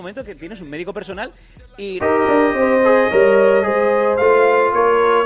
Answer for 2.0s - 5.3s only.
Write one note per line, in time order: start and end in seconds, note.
2.00 2.26 D#4
2.00 2.81 G4
2.00 2.56 A#4
2.00 4.17 D#5
2.27 2.53 D4
2.53 3.08 C4
2.53 3.10 C5
2.84 3.11 G#4
3.10 3.65 G3
3.10 3.62 A#4
3.10 3.65 C#5
3.62 4.19 G#3
3.62 4.17 G#4
3.62 4.74 C5
4.17 4.73 A3
4.17 5.26 F4
4.17 4.71 F5
4.73 5.26 A#3
4.73 5.26 A#4
4.73 5.26 C#5